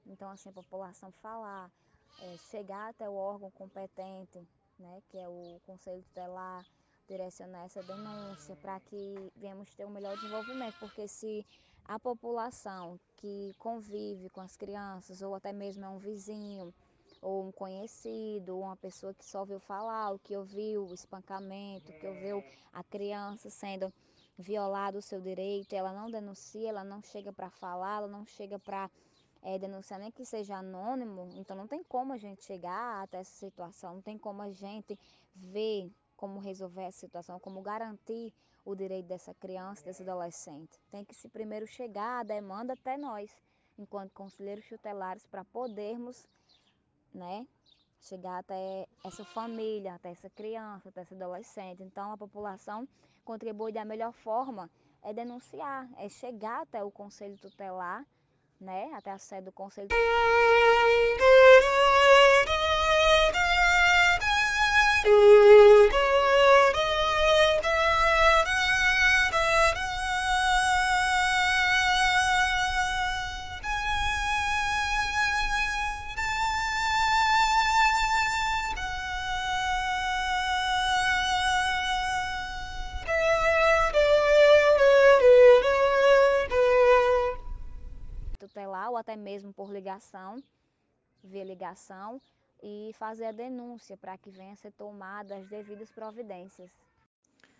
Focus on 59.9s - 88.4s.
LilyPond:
\new Staff \with { instrumentName = "violin" } { \time 4/4 \tempo 4 = 70 ais'4. c''8 cis''4 dis''4 | f''4 gis''4 gis'4 cis''4 | dis''4 e''4 fis''4 e''8 fis''8~ | fis''1 |
gis''2. a''4~ | a''2 fis''2~ | fis''2. e''4 | d''4 cis''8 b'8 cis''4 b'4 | }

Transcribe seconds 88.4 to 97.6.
Tutelar ou até mesmo por ligação, via ligação, e fazer a denúncia para que venha a ser tomada as devidas providências.